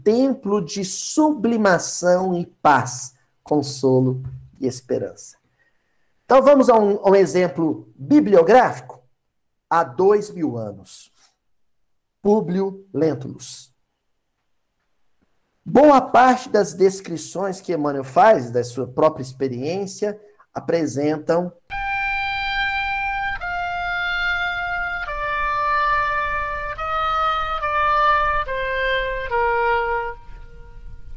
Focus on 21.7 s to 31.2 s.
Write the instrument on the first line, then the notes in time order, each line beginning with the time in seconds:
oboe
21.70 G5
23.40 F5
25.06 D5
26.77 D#5
27.61 D5
28.46 C5
29.30 A#4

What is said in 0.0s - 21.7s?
templo de sublimação e paz, consolo e esperança. Então vamos a um, a um exemplo bibliográfico. Há dois mil anos. Públio Lentulus. Boa parte das descrições que Emmanuel faz da sua própria experiência apresentam